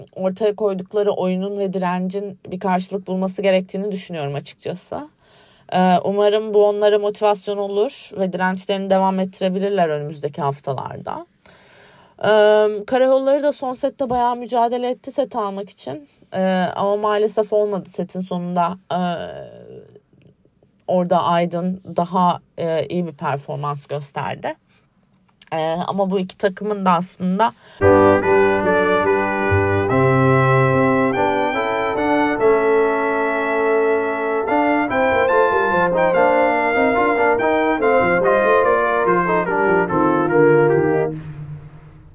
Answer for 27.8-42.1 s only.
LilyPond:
<<
  \new Staff \with { instrumentName = "trumpet" } { \time 4/4 \tempo 4 = 144 g'4 b'4 d''4 b'4~ | b'4 e''2. | g''2 fis''4 e''4~ | e''1 |
f''4 g''4 a''4. g''8 | f''2. g''4 | f''4 dis''4 d''4 c''4 | ais'4 a'4 ais'4 g'4 | }
  \new Staff \with { instrumentName = "horn" } { \time 4/4 d'4 g'4 a'4 g'4~ | g'1~ | g'4 a'2.~ | a'1~ |
a'4 c''4. ais'8 c''4~ | c''4 ais'2. | c''2~ c''8 ais'4 a'8 | g'4 f'2~ f'8 dis'8 | }
  \new Staff \with { instrumentName = "trombone" } { \time 4/4 b4 d'2.~ | d'4 c'2. | d'4 e'4 d'4 cis'4~ | cis'1 |
d'4 e'4 f'4. dis'8 | d'4. dis'8 f'8 d'8 dis'4 | c'4 f'2~ f'8 dis'8 | d'4 c'4 ais2 | }
  \new Staff \with { instrumentName = "tuba" } { \time 4/4 g,4 g4 fis4 g4 | g,4 c2 c'4 | b4 cis'4 d'4 a4~ | a1 |
d'4 c'8 ais8 a8 g8 f4 | ais4. c'8 d'8 ais8 dis'4 | a8 f8 g8 a8 ais4 f4 | g8 f8 dis4 d4 dis4 | }
>>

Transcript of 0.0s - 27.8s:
ortaya koydukları oyunun ve direncin bir karşılık bulması gerektiğini düşünüyorum açıkçası. E, umarım bu onlara motivasyon olur ve dirençlerini devam ettirebilirler önümüzdeki haftalarda. E, Karayolları da son sette bayağı mücadele etti set almak için. E, ama maalesef olmadı setin sonunda. E, orada Aydın daha e, iyi bir performans gösterdi. E, ama bu iki takımın da aslında